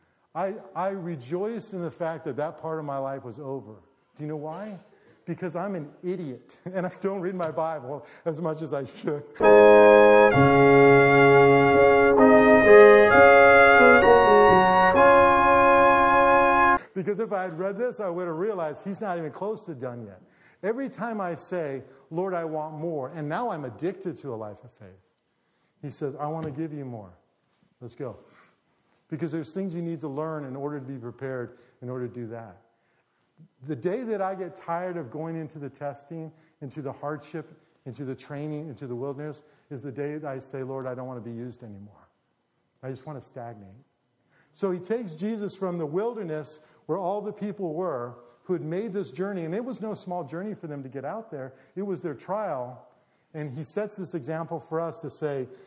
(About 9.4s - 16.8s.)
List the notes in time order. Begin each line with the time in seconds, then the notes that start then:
9.40 G#3 D#4 C5 G#5
10.30 C#3 C#4 G#4 F5
11.73 C#4
12.17 C4 D#4 D#5
12.62 G#3 G#4 C5
13.07 C#5 F5
13.13 C#4
13.78 B3
14.01 A#3 F#4 A#5
14.25 G#3
14.49 F#3
14.94 C#4 F4 G#5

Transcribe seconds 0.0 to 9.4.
I, I rejoice in the fact that that part of my life was over. Do you know why? Because I'm an idiot and I don't read my Bible as much as I should.